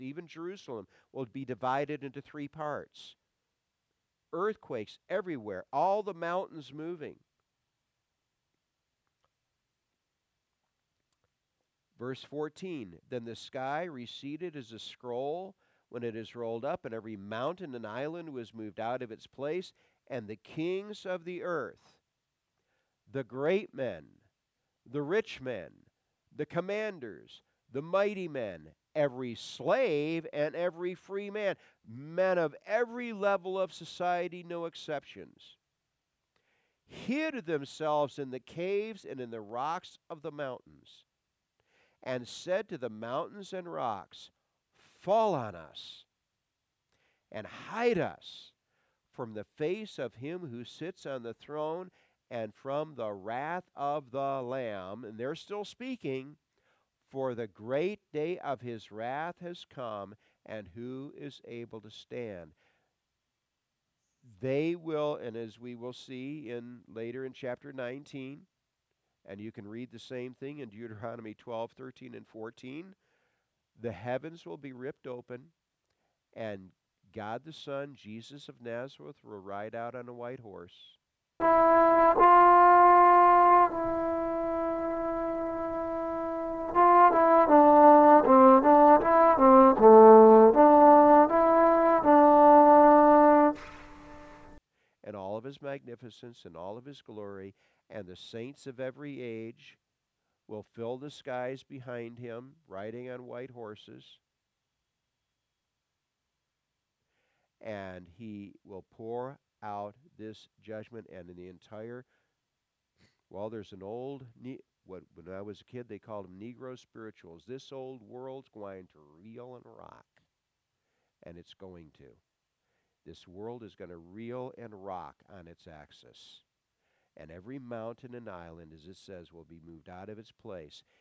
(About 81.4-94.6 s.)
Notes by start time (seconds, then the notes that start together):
81.40 E4
82.18 F4
83.70 E4
86.74 F4
87.11 E4
87.48 D4
88.25 C4
88.62 D4
89.00 E4
89.37 C4
89.78 A3
90.53 D4
91.28 E4
92.03 D4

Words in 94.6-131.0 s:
and all of his magnificence and all of his glory, and the saints of every age will fill the skies behind him, riding on white horses. And he will pour out this judgment, and in the entire well, there's an old, what when I was a kid they called them Negro spirituals. This old world's going to reel and rock, and it's going to. This world is going to reel and rock on its axis. And every mountain and island, as it says, will be moved out of its place.